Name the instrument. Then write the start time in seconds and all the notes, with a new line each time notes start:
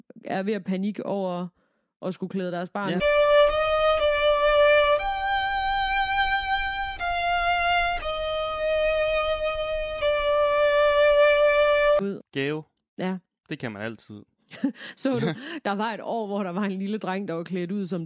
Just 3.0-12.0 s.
violin
3.00 D5
3.49 D#5
3.99 D5
4.99 G5
6.99 F5
8.01 D#5
10.00 D5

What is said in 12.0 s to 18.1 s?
ud. Gave, Ja. det kan man altid. Så du, der var et år, hvor der var en lille dreng, der var klædt ud som